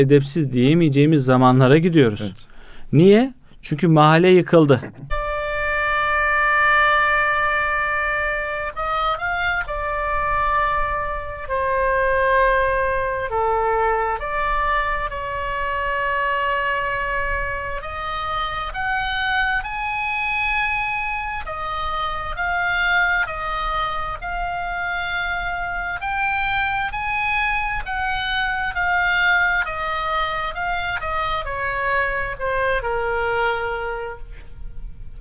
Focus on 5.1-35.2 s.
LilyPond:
\new Staff \with { instrumentName = "oboe" } { \time 4/4 \tempo 4 = 66 d''1 | dis''8 f''8 d''2 c''4~ | c''4 a'4 d''4 cis''4~ | cis''2 dis''4 fis''4 |
gis''2 dis''4 f''4 | dis''4 f''2 g''4 | gis''4 fis''4 f''4 dis''4 | f''8 dis''8 cis''4 c''8 ais'4. | }